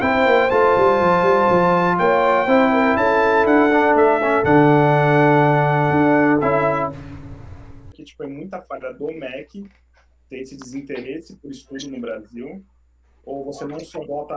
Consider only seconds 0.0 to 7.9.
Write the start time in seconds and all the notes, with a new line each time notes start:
0.00 C4 E4 C5 G5
0.25 A#3
0.49 A3 F4 A5
0.77 G3
1.00 F3
1.22 G3
1.50 F3
1.98 A#3 C#5 G5
2.47 C4 E4 C5
2.72 A#4
2.96 C#4 A4 A5
3.45 D4 F#5
3.71 D4
3.94 A3 E5
4.22 C#4
4.44 D3 D4 F#5
5.90 D4
6.40 C#4 E4 E5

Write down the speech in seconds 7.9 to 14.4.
que, tipo, é muita falha do MEC ter esse desinteresse por estudo no Brasil, ou você não só bota